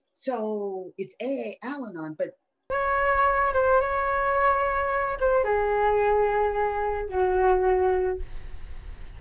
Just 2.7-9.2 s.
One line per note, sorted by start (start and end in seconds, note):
2.70 3.53 C#5
3.53 3.80 C5
3.80 5.18 C#5
5.20 5.44 C5
5.44 7.08 G#4
7.08 8.18 F#4